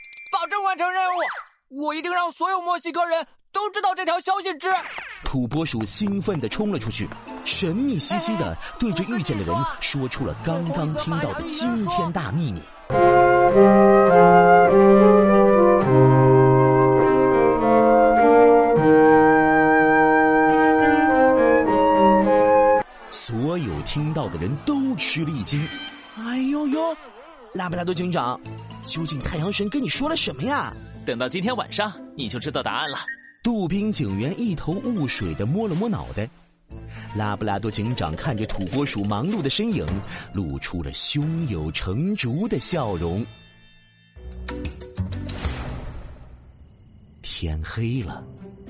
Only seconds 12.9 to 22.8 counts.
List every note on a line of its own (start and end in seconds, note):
12.90 13.50 G#3
12.90 13.51 F4
12.90 15.23 C5
12.90 13.50 F5
13.51 14.07 G3
13.51 14.09 G4
13.51 14.09 D#5
14.07 14.65 F3
14.07 14.68 G#4
14.07 14.67 F5
14.67 15.82 G3
14.67 14.96 G4
14.67 15.84 D5
14.96 15.25 G#4
15.24 15.53 G4
15.24 15.83 B4
15.53 15.82 F4
15.82 16.98 C3
15.82 18.17 D#4
15.82 17.59 G4
15.82 17.60 C5
17.03 17.31 C4
17.31 17.59 A#3
17.59 18.17 A3
17.59 18.17 C5
17.59 18.75 F5
18.17 18.76 A#3
18.17 18.75 D4
18.17 21.07 A#4
18.75 20.49 D#3
18.75 22.82 D#4
18.75 21.35 G5
20.49 20.78 D#4
20.80 21.10 D4
21.07 21.36 C4
21.07 21.65 C5
21.35 21.65 A#3
21.35 21.64 G#5
21.65 21.95 G#3
21.65 22.23 C#5
21.65 22.23 A#5
21.95 22.22 G3
22.22 22.80 G#3
22.22 22.82 C5
22.22 22.82 G#5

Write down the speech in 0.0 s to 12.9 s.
保证完成任务。我一定让所有墨西哥人都知道这条消息。芝，土拨鼠兴奋地冲了出去，神秘兮兮的对着遇见的人说出了刚刚听到的惊天大秘密。